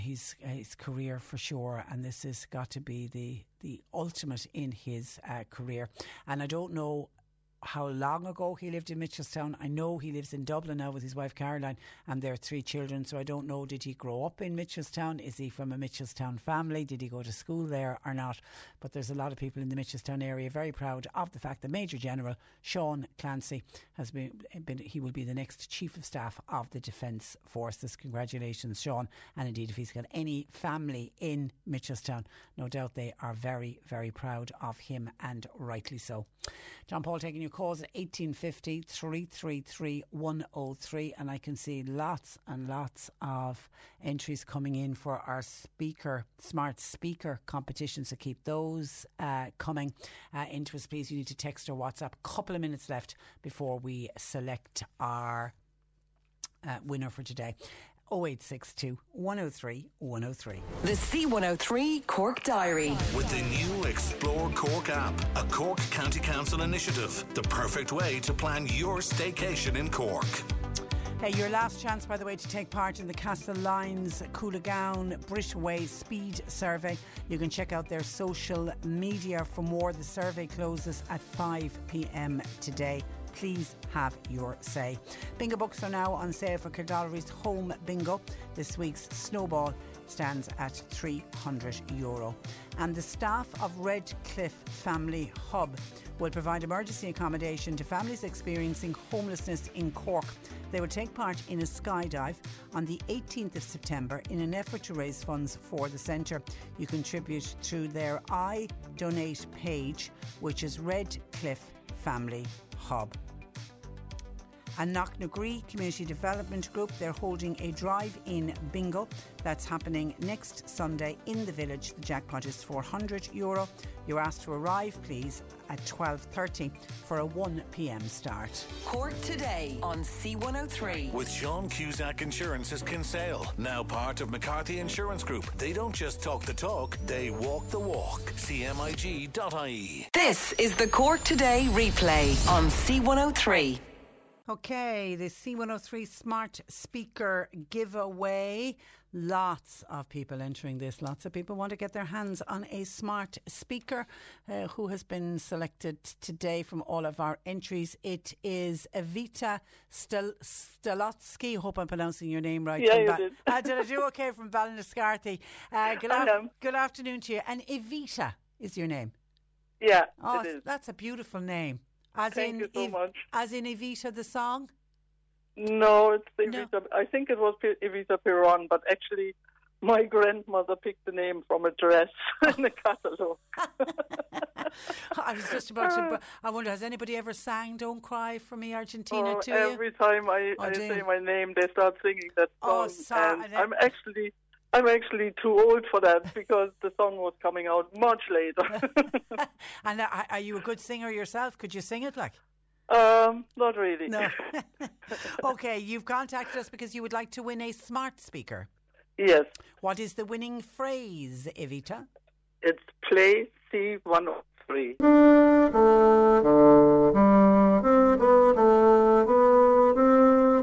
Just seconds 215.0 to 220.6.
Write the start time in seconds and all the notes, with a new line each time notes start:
215.00 D4
215.73 A3
216.42 D3
217.13 G3
217.82 C4
218.18 B3
218.55 A3
219.25 B3
219.94 C4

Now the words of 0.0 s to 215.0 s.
his uh, his career for sure, and this has got to be the the ultimate in his uh, career. And I don't know how long ago he lived in Mitchelstown. I know he lives in Dublin now with his wife Caroline and their three children. So I don't know, did he grow up in Mitchelstown? Is he from a Mitchelstown family? Did he go to school there or not? But there's a lot of people in the Mitchelstown area very proud of the fact that Major General Sean Clancy has been, been he will be the next Chief of Staff of the Defence Forces. Congratulations, Sean. And indeed, if he's got any family in Mitchelstown, no doubt they are very, very proud of him and rightly so. John Paul taking you your calls at 1850 333 103. And I can see lots and lots of entries coming in for our speaker, smart speaker competition. So keep those uh, coming uh, into us, please. You need to text or WhatsApp. A Couple of minutes left before we select our uh, winner for today. 0862 103 103. The C103 Cork Diary. With the new Explore Cork app, a Cork County Council initiative, the perfect way to plan your staycation in Cork. Hey, your last chance, by the way, to take part in the Castlelyons Coolagown Britway Speed Survey. You can check out their social media for more. The survey closes at 5 pm today please have your say. Bingo books are now on sale for Kildorrery's Home Bingo. This week's Snowball stands at 300 euro. And the staff of Redcliffe Family Hub will provide emergency accommodation to families experiencing homelessness in Cork They will take part in a skydive on the 18th of September in an effort to raise funds for the centre. You contribute through their I Donate page, which is Red Cliff Family Hub and Knocknagree Community Development Group. They're holding a drive-in bingo that's happening next Sunday in the village. The jackpot is 400 euro. You're asked to arrive, please, at 12:30 for a 1 p.m. start. Cork today on C103 with Sean Cusack Insurance's Kinsale, now part of McCarthy Insurance Group. They don't just talk the talk; they walk the walk. CMIG.ie. This is the Cork Today replay on C103. Okay, the C103 smart speaker giveaway. Lots of people entering this. Lots of people want to get their hands on a smart speaker. Uh, who has been selected today from all of our entries? It is Evita Stel-. Hope I'm pronouncing your name right. Yeah, you ba- did. uh, did I do okay from Ballinascarthy? Uh, good, af- good afternoon to you. And Evita is your name? Yeah, oh, it is. That's a beautiful name. As Thank in you so Ev- much. As in Evita the song? No, it's Evita. I think it was Evita Peron, but actually, my grandmother picked the name from a dress in the catalogue. I was just about to. I wonder, has anybody ever sang "Don't Cry for Me, Argentina" Oh, to you? every time I, Oh, I say my name, they start singing that Oh, song, and and I'm actually. I'm actually too old for that because the song was coming out much later. And are, are you a good singer yourself? Could you sing it like? um, not really. No. okay, you've contacted us because you would like to win a smart speaker. yes, What is the winning phrase, Evita? it's play C103.